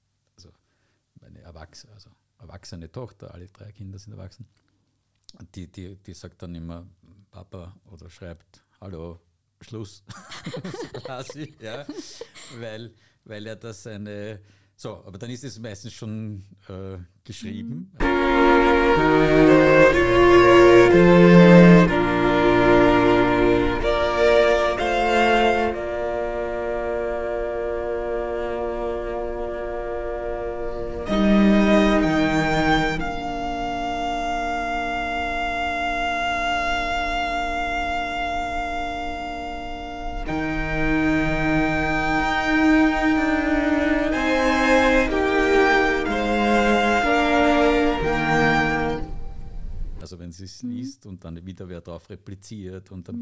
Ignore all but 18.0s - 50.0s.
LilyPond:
<<
  \new Staff \with { instrumentName = "violin" } { \time 4/4 \tempo 4 = 62 ais'4. c''8 cis''4 c''4 | ais'2 d''4 f''4 | d''1~ | d''4. dis''4 g''4 f''8~ |
f''1~ | f''2. g''4~ | g''2. gis''4 | g''4 f''2 g''4 | }
  \new Staff \with { instrumentName = "violin" } { \time 4/4 f'4 fis'4 f'8 ais'8 a'4 | f'2 ais'4 c''4 | ais'1~ | ais'1~ |
ais'1~ | ais'1~ | ais'2. c''4 | g'4 c''4 ais'2 | }
  \new Staff \with { instrumentName = "viola" } { \time 4/4 cis'4 dis'4 f'4. dis'8 | d'2 f'2~ | f'1~ | f'4. dis'2 d'8~ |
d'1~ | d'2. dis'4~ | dis'1~ | dis'2 d'4 ais4 | }
  \new Staff \with { instrumentName = "cello" } { \time 4/4 ais4 dis4 ais,4 f4 | ais,2 ais4 a4 | ais1~ | ais4. g4 dis4 ais8~ |
ais1~ | ais2. dis4~ | dis4 dis'4 d'4 c'4 | ais4 gis4 ais4 dis4 | }
>>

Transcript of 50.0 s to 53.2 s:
also wenn sie es mhm. liest und dann wieder wer darauf repliziert und dann mhm.